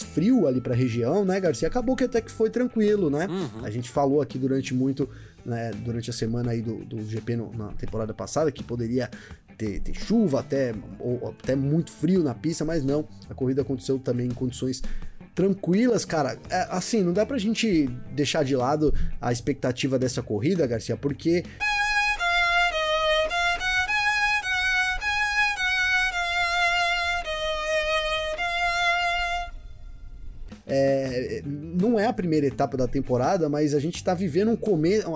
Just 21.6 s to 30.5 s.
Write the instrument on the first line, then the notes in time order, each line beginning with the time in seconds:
violin
21.60 G#5
22.19 F5
22.71 D#5
23.29 F5
23.59 F#5
23.87 G#5
24.42 F#5
25.01 G#5
25.56 F#5
26.11 F5
27.24 D#5
28.37 F5